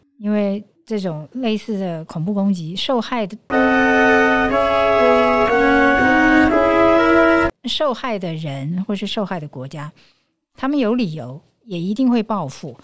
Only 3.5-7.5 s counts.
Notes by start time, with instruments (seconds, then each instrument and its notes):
3.50 tuba C4, cello A4, trumpet D#5, clarinet F#5
4.49 tuba C#4, cello G#4, trumpet C#5, clarinet E5
4.99 tuba B3
5.47 tuba A#3, cello C#4, clarinet F#5
5.99 tuba C4, cello D#4
6.49 tuba C#4, cello E4, trumpet G#4, clarinet E5
6.98 trumpet A#4